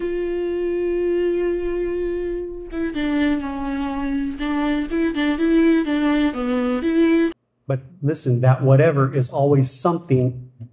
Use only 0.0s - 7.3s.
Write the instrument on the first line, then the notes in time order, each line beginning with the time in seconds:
viola
0.00 F4
2.71 E4
2.94 D4
3.41 C#4
4.39 D4
4.90 E4
5.14 D4
5.38 E4
5.85 D4
6.33 B3
6.82 E4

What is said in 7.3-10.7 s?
But listen, that whatever is always something